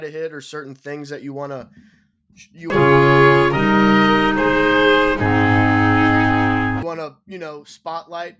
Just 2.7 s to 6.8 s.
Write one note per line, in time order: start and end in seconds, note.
2.70 3.53 C#3
2.70 3.54 F4
2.70 3.50 G#4
2.70 3.52 C#5
3.50 4.36 G3
3.50 5.19 D#4
3.50 4.32 A#4
3.50 4.34 D#5
4.36 5.19 G#3
4.36 5.17 G#4
4.36 5.18 C5
5.17 6.83 G#2
5.17 6.83 C4
5.17 6.81 D#4
5.17 6.83 G#4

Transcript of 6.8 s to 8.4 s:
want to you know spotlight